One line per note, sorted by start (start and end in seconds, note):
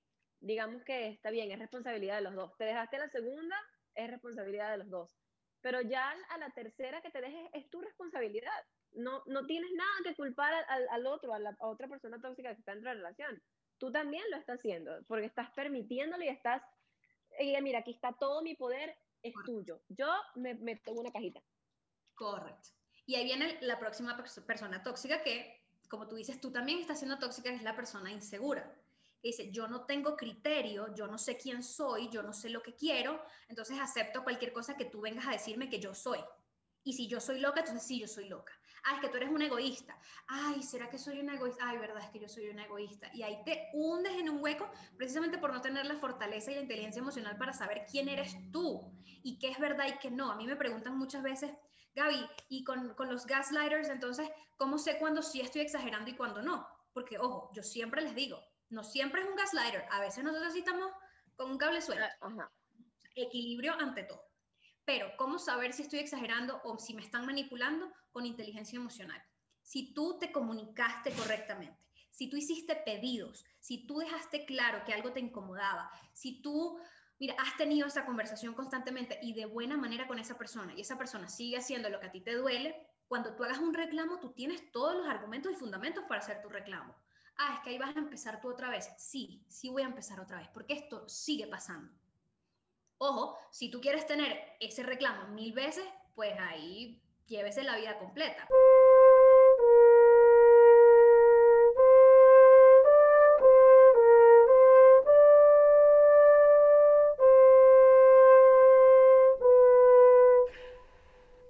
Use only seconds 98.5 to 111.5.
98.50 99.58 C5
99.58 101.75 A#4
101.75 102.84 C5
102.84 103.38 D5
103.40 103.94 C5
103.94 104.47 A#4
104.47 105.02 C5
105.05 107.19 D5
107.19 109.37 C5
109.40 110.49 B4